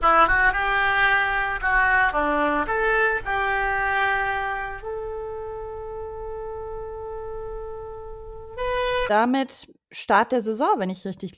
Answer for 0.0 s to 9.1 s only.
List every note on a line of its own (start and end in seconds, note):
0.02 0.27 E4
0.27 0.52 F#4
0.52 1.59 G4
1.61 2.12 F#4
2.12 2.66 D4
2.66 3.20 A4
3.25 4.82 G4
4.82 8.56 A4
8.56 9.09 B4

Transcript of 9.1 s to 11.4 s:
damit Start der Saison, wenn ich richtig